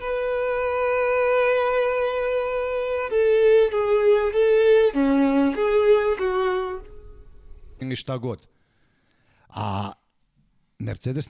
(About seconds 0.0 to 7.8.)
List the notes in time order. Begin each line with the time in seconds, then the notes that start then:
0.00 B4
3.09 A4
3.71 G#4
4.33 A4
4.93 C#4
5.55 G#4
6.18 F#4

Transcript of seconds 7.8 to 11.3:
ili šta god. A Mercedes